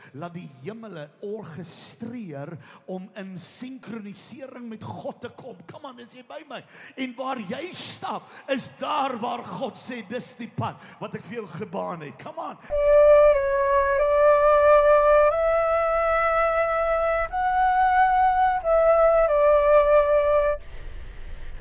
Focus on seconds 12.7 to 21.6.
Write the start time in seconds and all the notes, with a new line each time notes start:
12.70 D5
13.34 C#5
13.98 D5
15.30 E5
17.29 F#5
18.63 E5
19.28 D5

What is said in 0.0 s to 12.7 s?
dat die hemele orgestreer om in sinkronisering met God te kom. Kom aan, is jy by my? En waar jy stap, is daar waar God sê dis die pad wat ek vir jou gebaan het. Kom aan.